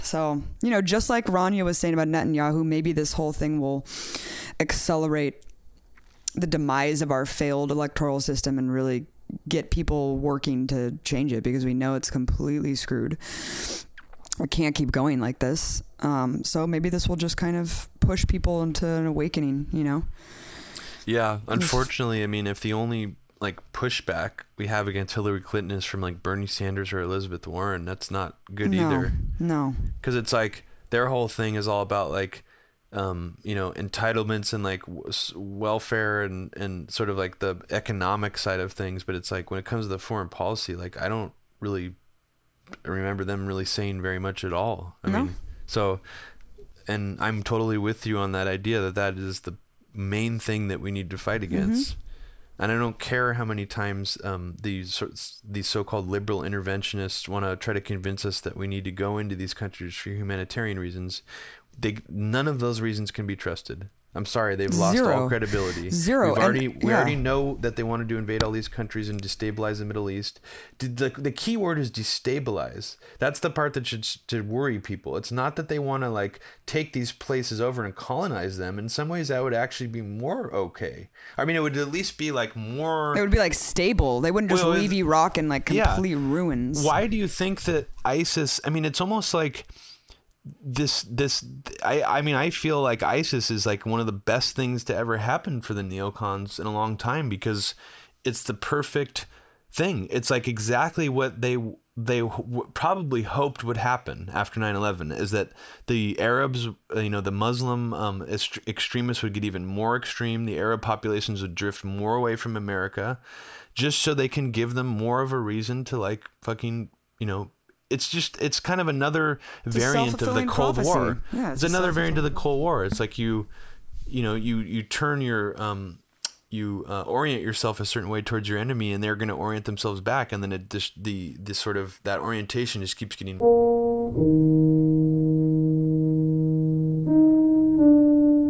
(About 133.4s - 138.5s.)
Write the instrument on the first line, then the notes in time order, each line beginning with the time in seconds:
tuba
133.40 A#3
134.17 D#3
137.06 D#4
137.77 D4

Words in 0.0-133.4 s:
So, you know, just like Rania was saying about Netanyahu, maybe this whole thing will accelerate the demise of our failed electoral system and really get people working to change it because we know it's completely screwed. We can't keep going like this. Um, so maybe this will just kind of push people into an awakening, you know? Yeah, unfortunately, I mean, if the only like pushback we have against Hillary Clinton is from like Bernie Sanders or Elizabeth Warren, that's not good no, either. No. Because it's like their whole thing is all about like, um, you know, entitlements and like w- welfare and and sort of like the economic side of things. But it's like when it comes to the foreign policy, like I don't really remember them really saying very much at all. I No. mean, so, and I'm totally with you on that idea that that is the main thing that we need to fight against. And I don't care how many times um, these these so-called liberal interventionists want to try to convince us that we need to go into these countries for humanitarian reasons. They none of those reasons can be trusted. I'm sorry, they've lost Zero. all credibility. Zero, We've and- already we already know that they want to invade all these countries and destabilize the Middle East. The, the, the key word is destabilize. That's the part that should should worry people. It's not that they want to like take these places over and colonize them. In some ways, that would actually be more okay. I mean, it would at least be like more. It would be like stable. They wouldn't just Well, leave Iraq in like Yeah. complete ruins. Why do you think that ISIS? I mean, it's almost like this. This. I. I mean, I feel like ISIS is like one of the best things to ever happen for the neocons in a long time because it's the perfect thing. It's like exactly what they they w- probably hoped would happen after 9/11 is that the Arabs, you know, the Muslim um, est- extremists would get even more extreme. The Arab populations would drift more away from America, just so they can give them more of a reason to like fucking, you know. It's just it's kind of another a variant of the Cold prophecy. War. Yeah, it's it's another variant of the Cold War. It's like you, you know, you you turn your um, you uh, orient yourself a certain way towards your enemy, and they're going to orient themselves back, and then it just the this sort of that orientation just keeps getting